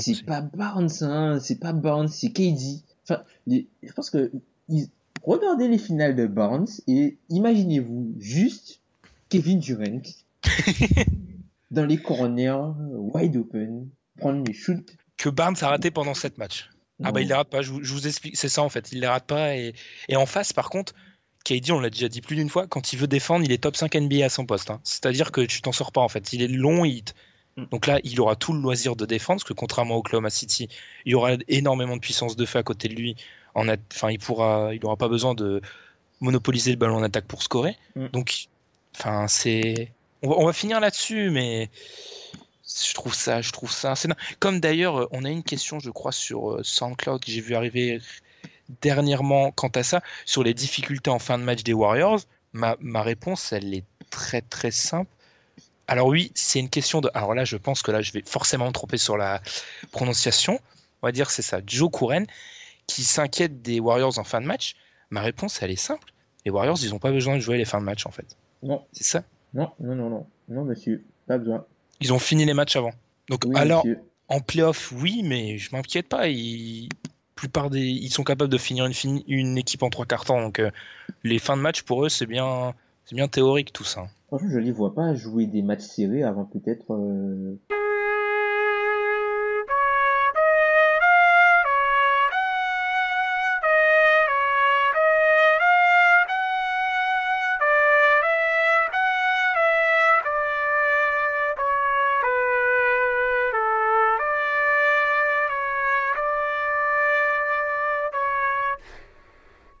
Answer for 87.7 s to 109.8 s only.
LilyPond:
\new Staff \with { instrumentName = "trumpet" } { \time 4/4 \tempo 4 = 91 gis'2. cis''4 | dis''4 f''4 cis''4 fis''4~ | fis''4 dis''4 cis''4 dis''4 | f''4 fis''2 d''4 |
e''4 fis''4 e''4 d''4~ | d''4 cis''4 b'2 | a'4 d''2 cis''4 | d''2. cis''4 | }